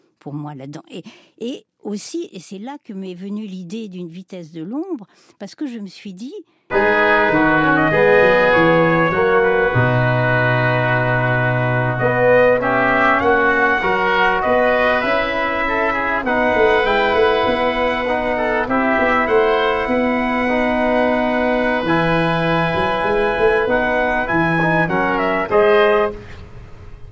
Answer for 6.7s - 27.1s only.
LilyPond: <<
  \new Staff \with { instrumentName = "trumpet" } { \time 4/4 \tempo 4 = 99 b'4.~ b'16 dis''4~ dis''16 cis''4~ | cis''8 b'2.~ b'8~ | b'8. dis''4 e''4 fis''4~ fis''16~ | fis''8. dis''4 e''2 fis''16~ |
fis''8. g''8 fis''2~ fis''8 e''16~ | e''8. fis''2.~ fis''16~ | fis''4 gis''2. | fis''4 gis''4 fis''8 e''8 dis''4 | }
  \new Staff \with { instrumentName = "oboe" } { \time 4/4 gis'4 fis'4 gis'2 | fis'1~ | fis'4.~ fis'16 g'4 fis'4 ais'16~ | ais'8. b'2 a'8 gis'8 b'16~ |
b'2.~ b'16 a'8 g'16~ | g'8. c''4 b'2~ b'16~ | b'1~ | b'2 ais'4 c''4 | }
  \new Staff \with { instrumentName = "trombone" } { \time 4/4 dis'4. cis'8 b2 | ais4 dis'2.~ | dis'8. b4 cis'2 fis'16~ | fis'4.~ fis'16 e'2 dis'16~ |
dis'8. e'2 dis'4 e'16~ | e'2~ e'8. dis'4~ dis'16~ | dis'4 e'2. | dis'4 e'8 dis'8 cis'4 gis'4 | }
  \new Staff \with { instrumentName = "tuba" } { \time 4/4 gis4 dis4 gis8 fis8 e4 | fis4 b,2.~ | b,8. b2 ais4 fis16~ | fis8. b4 cis'2 b16~ |
b16 a8 gis8 a8 b2 c'16~ | c'16 b8 a4 b2~ b16~ | b4 e4. fis8 gis8 a8 | b4 e4 fis4 gis4 | }
>>